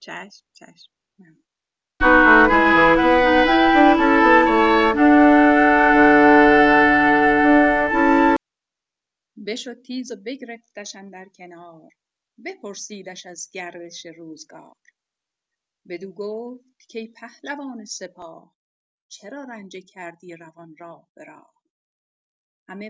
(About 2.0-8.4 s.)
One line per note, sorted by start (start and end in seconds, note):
2.00 2.24 B3
2.00 2.49 D#4
2.00 2.48 F#4
2.00 2.95 B4
2.24 2.49 A3
2.48 2.74 G#3
2.48 3.22 E4
2.48 2.97 G#4
2.74 2.98 E3
2.95 3.44 B3
2.95 3.96 B4
2.95 3.44 F#5
3.22 3.47 D#4
3.44 3.69 E4
3.44 4.92 E4
3.44 3.95 G5
3.74 3.97 D4
3.96 4.22 C#4
3.96 4.45 A4
3.96 4.94 A5
4.22 4.46 B3
4.45 4.96 A3
4.45 4.94 C#5
4.92 7.87 D4
4.92 5.93 D4
4.92 8.36 A4
4.92 7.89 F#5
5.93 7.40 D3
7.42 7.91 D4
7.89 8.36 C#4
7.89 8.36 E4
7.89 8.36 A5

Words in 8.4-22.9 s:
بشد تیز و بگرفتش در کنار. بپرسیدش از گردش روزگار. بدو گفت کای پهلوان سپاه چرا رنجه کردی روان راه به راه؟ همه